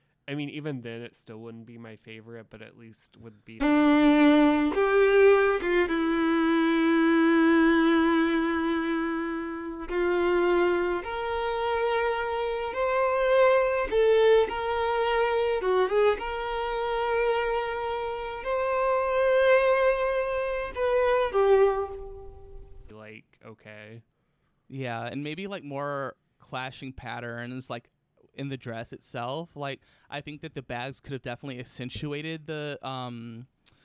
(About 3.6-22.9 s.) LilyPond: \new Staff \with { instrumentName = "violin" } { \time 4/4 \tempo 4 = 105 d'2 g'4. f'8 | e'1~ | e'2. f'4~ | f'4 ais'2. |
c''2 a'4 ais'4~ | ais'4 fis'8 gis'8 ais'2~ | ais'2 c''2~ | c''2 b'4 g'4 | }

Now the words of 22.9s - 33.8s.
like okay. Yeah, and maybe like more clashing patterns like in the dress itself. Like I think that the bags could have definitely accentuated the um